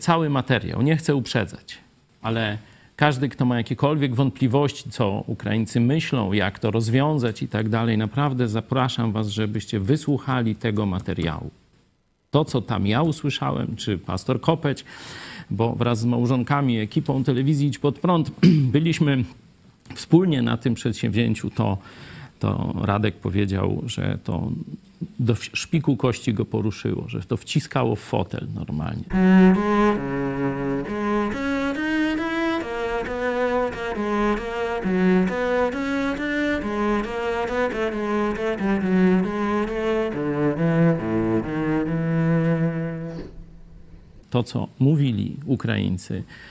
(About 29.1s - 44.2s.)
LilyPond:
\new Staff \with { instrumentName = "cello" } { \time 4/4 \tempo 4 = 136 fis4 gis4 cis2 | gis4 cis'4 dis'4 e'4 | ais4 b4. ais8 gis4 | ais4 fis4 b4 cis'4 |
d'4 gis4 ais4 b8 a8 | gis4 a8 g8 fis4 gis4 | a4 d4 e4 a,4 | dis4 e2. | }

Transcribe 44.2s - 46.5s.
To, co mówili Ukraińcy,